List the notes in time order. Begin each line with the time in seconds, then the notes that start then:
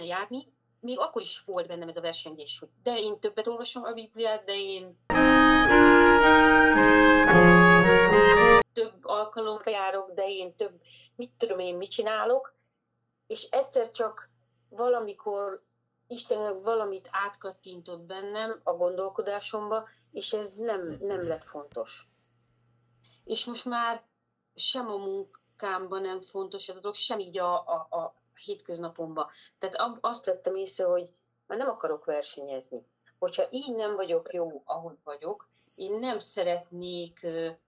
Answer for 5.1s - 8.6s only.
5.10 C4 D#4 D#5 G#5
5.68 D4 F4 A#4
6.19 D#4 G5
6.73 G#3 C5 G#5
7.27 F3 G#4 C#5
7.82 F#3 A#4 A#5
8.09 G#3 G#4 C5
8.35 A#3 D5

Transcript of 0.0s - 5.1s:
járni, még akkor is volt bennem ez a versengés, hogy de én többet olvasom a Bibliát, de én